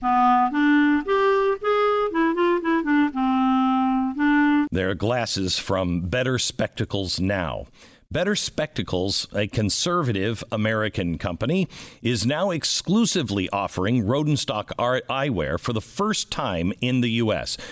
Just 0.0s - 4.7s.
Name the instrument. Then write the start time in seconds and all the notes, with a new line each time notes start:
clarinet
0.01 B3
0.51 D4
1.05 G4
1.61 G#4
2.11 E4
2.34 F4
2.61 E4
2.83 D4
3.13 C4
4.15 D4